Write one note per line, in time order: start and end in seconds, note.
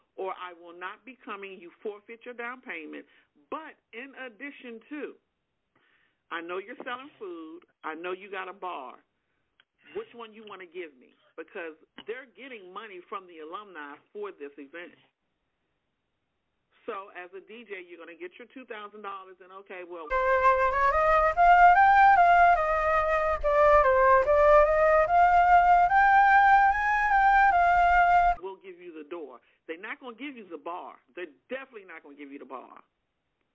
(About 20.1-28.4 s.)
20.10 20.72 C5
20.72 20.91 C#5
20.91 21.33 D#5
21.35 21.75 F5
21.75 22.16 G5
22.16 22.55 F5
22.55 23.38 D#5
23.43 23.83 D5
23.83 24.24 C5
24.25 24.64 D5
24.64 25.06 D#5
25.06 25.88 F5
25.88 26.71 G5
26.71 27.11 G#5
27.11 27.51 G5
27.51 28.34 F5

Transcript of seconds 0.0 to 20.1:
or I will not be coming. You forfeit your down payment. But in addition to, I know you're selling food. I know you got a bar. Which one you want to give me? Because they're getting money from the alumni for this event. So as a DJ, you're going to get your two thousand dollars, and okay, well,